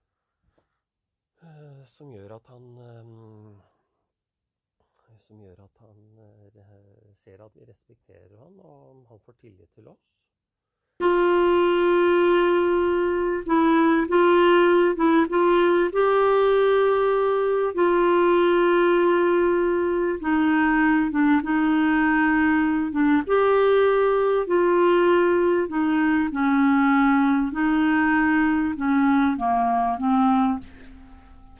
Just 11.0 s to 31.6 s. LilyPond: \new Staff \with { instrumentName = "clarinet" } { \time 4/4 \tempo 4 = 98 f'1 | e'4 f'4. e'8 f'4 | g'2. f'4~ | f'2. dis'4~ |
dis'8 d'8 dis'2~ dis'8 d'8 | g'2 f'2 | dis'4 cis'2 dis'4~ | dis'4 cis'4 ais4 c'4 | }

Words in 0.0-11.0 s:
Uh, som gjør at han um, som gjør at han ser at vi respekterer han, og han får tillit til oss.